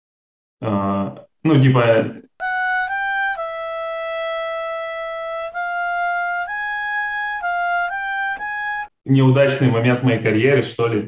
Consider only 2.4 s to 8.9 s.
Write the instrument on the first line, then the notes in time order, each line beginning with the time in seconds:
clarinet
2.40 F#5
2.88 G5
3.36 E5
5.52 F5
6.46 G#5
7.41 F5
7.89 G5
8.37 G#5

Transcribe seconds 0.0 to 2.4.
э, ну, типа,